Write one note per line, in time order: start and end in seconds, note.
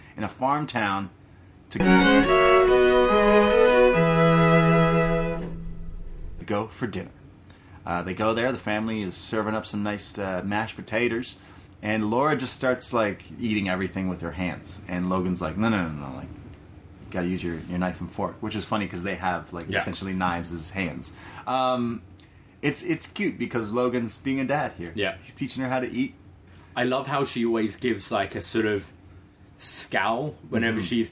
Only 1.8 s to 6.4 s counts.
1.80 2.01 F#3
1.80 2.25 C#4
1.80 2.26 F#5
1.86 2.02 A#4
2.02 2.23 G#3
2.02 2.22 C5
2.22 2.67 A#3
2.22 3.08 F#4
2.22 2.64 C#5
2.22 2.67 E5
2.66 3.09 B3
2.66 5.39 B4
2.66 3.93 D#5
3.08 3.50 G#3
3.08 3.50 G#4
3.50 3.92 B3
3.50 3.71 A4
3.72 3.92 F#4
3.92 5.41 E3
3.92 5.39 G#4
3.92 5.40 E5